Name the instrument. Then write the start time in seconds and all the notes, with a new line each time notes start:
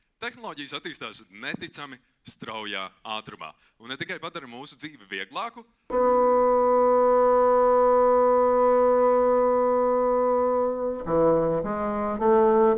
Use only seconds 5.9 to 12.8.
bassoon
5.90 B3
11.05 E3
11.63 G#3
12.18 A3